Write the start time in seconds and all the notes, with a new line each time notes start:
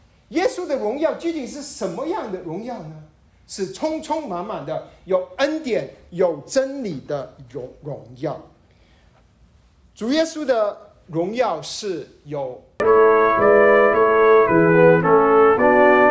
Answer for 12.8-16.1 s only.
12.80 A3 E4 A4 C#5
13.37 G#3 B4 D5
13.92 A3 A4 C#5
14.47 E3 G#4 B4
14.74 B3
15.01 A3 C#4 A4
15.56 B3 D4 F#4 D5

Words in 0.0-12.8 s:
耶稣的荣耀究竟是什么样的荣耀呢？是充充满满的，有恩典、有真理的荣荣耀。主耶稣的荣耀是有